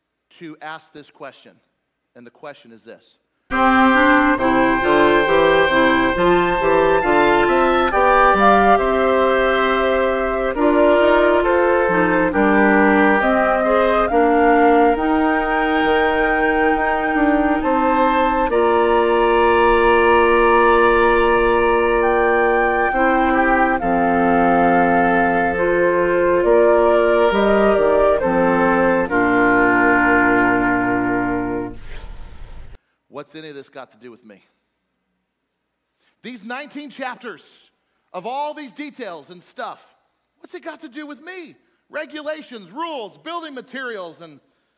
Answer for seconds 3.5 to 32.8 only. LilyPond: <<
  \new Staff \with { instrumentName = "flute" } { \time 4/4 \tempo 4 = 68 c''4 g''2 a''4~ | a''4 g''8 f''8 e''2 | d''4 c''4 ais'4 dis''4 | f''4 g''2. |
a''4 ais''2.~ | ais''4 g''2 f''4~ | f''4 c''4 d''4 dis''8 d''8 | c''4 ais'2. | }
  \new Staff \with { instrumentName = "oboe" } { \time 4/4 g'4 c''2. | f''8 e''8 d''4 c''2 | ais'4 a'4 g'4. c''8 | ais'1 |
c''4 d''2.~ | d''2 c''8 g'8 a'4~ | a'2 ais'2 | a'4 f'2. | }
  \new Staff \with { instrumentName = "clarinet" } { \time 4/4 c'8 d'8 e'8 f'8 g'8 e'8 f'8 g'8 | f'4 g'2. | f'4. dis'8 d'4 c'8 gis'8 | d'4 dis'2.~ |
dis'4 f'2.~ | f'2 e'4 c'4~ | c'4 f'2 g'4 | c'4 d'2. | }
  \new Staff \with { instrumentName = "bassoon" } { \time 4/4 c'4 c8 d8 e8 c8 f8 e8 | d8 c'8 b8 g8 c'2 | d'8 dis'8 f'8 f8 g4 c'4 | ais4 dis'4 dis4 dis'8 d'8 |
c'4 ais2.~ | ais2 c'4 f4~ | f2 ais4 g8 dis8 | f4 ais,2. | }
>>